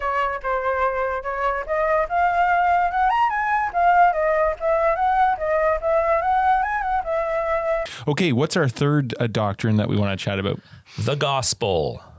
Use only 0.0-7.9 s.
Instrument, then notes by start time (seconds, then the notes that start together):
flute
0.00 C#5
0.43 C5
1.23 C#5
1.66 D#5
2.09 F5
2.91 F#5
3.09 A#5
3.29 G#5
3.73 F5
4.13 D#5
4.60 E5
4.95 F#5
5.37 D#5
5.81 E5
6.21 F#5
6.62 G#5
6.81 F#5
7.04 E5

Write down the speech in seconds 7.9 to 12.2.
Okay, what's our third uh, doctrine that we want to chat about? The gospel.